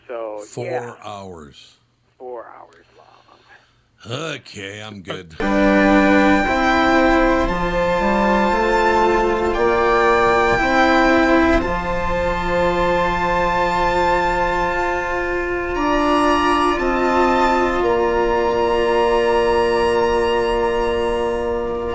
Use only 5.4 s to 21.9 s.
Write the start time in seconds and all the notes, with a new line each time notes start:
5.40 G3 D4 B4 G5
6.44 C4 E4 C5
7.47 F3 F4 A5
7.99 G3
8.51 A3
9.53 A#3 D5 G5
10.58 C4 E4 C5
11.61 F3 F4 A5
14.72 F4
15.74 D4 D5 A#5
16.78 C4 D#5 A5
17.81 A#3 D5 A#5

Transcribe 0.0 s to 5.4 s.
So Four yeah, hours. four hours long. Okay, I'm good.